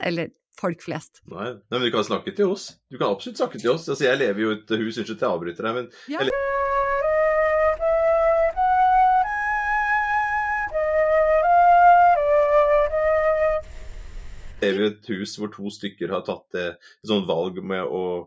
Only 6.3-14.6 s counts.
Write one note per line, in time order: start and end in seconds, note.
6.30 7.02 C#5
7.02 7.75 D#5
7.79 8.52 E5
8.54 9.23 F#5
9.23 10.69 G#5
10.70 11.42 D#5
11.42 12.15 F5
12.15 12.89 D5
12.89 13.62 D#5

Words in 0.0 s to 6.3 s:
Eller folk flest. Nei, men du kan snakke til oss. Du kan absolutt snakke til oss. Altså, jeg lever jo i et hus, unnskyld at jeg avbryter deg, men ja, jeg